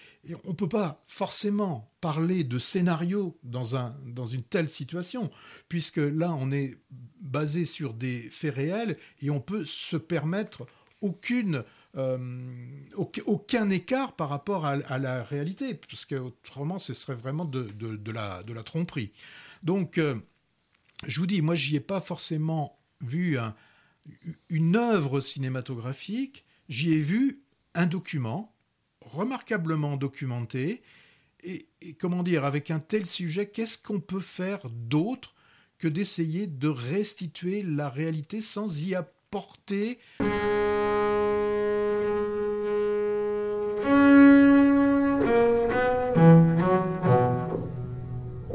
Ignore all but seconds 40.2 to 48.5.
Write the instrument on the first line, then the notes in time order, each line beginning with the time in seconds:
double bass
40.20 G#3
43.83 C#4
45.24 A#3
45.71 B3
46.15 E3
46.60 F#3
47.06 B2